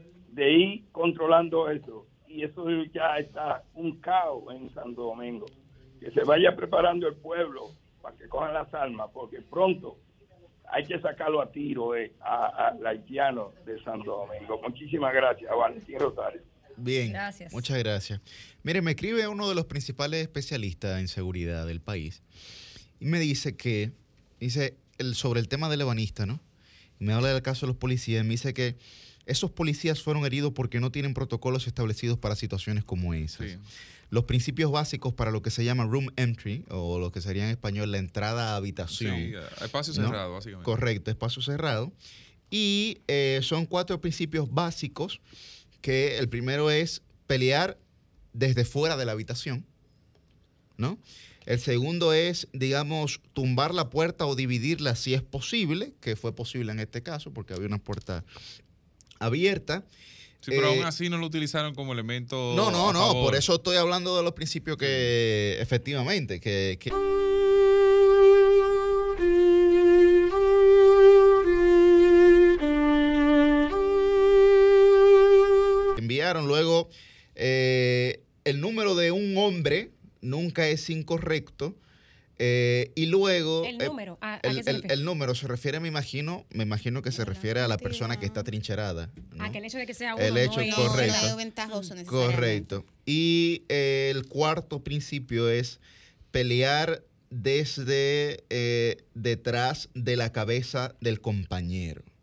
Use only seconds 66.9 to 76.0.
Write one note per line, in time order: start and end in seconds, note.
66.90 69.16 G4
69.18 70.30 F4
70.30 71.43 G4
71.43 72.57 F4
72.60 73.70 D4
73.70 75.96 G4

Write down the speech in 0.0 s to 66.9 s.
de ir controlando eso. Y eso ya está un caos en Santo Domingo. Que se vaya preparando el pueblo para que cojan las armas, porque pronto hay que sacarlo a tiro eh, a- al haitiano de Santo Domingo. Muchísimas gracias, Valentín Rosario. Bien, Gracias. muchas gracias. Mire, me escribe uno de los principales especialistas en seguridad del país y me dice que, dice, el, sobre el tema del ebanista, ¿no? Y me habla del caso de los policías, me dice que esos policías fueron heridos porque no tienen protocolos establecidos para situaciones como esas. Los principios básicos para lo que se llama room entry, o lo que sería en español la entrada a habitación. Sí, espacio ¿no? cerrado, básicamente. Correcto, espacio cerrado. Y eh, son cuatro principios básicos que el primero es pelear desde fuera de la habitación, ¿no? El segundo es, digamos, tumbar la puerta o dividirla si es posible, que fue posible en este caso porque había una puerta abierta. Sí, pero Eh, aún así no lo utilizaron como elemento. no, no, a no, por eso estoy hablando de los principios que efectivamente, que, que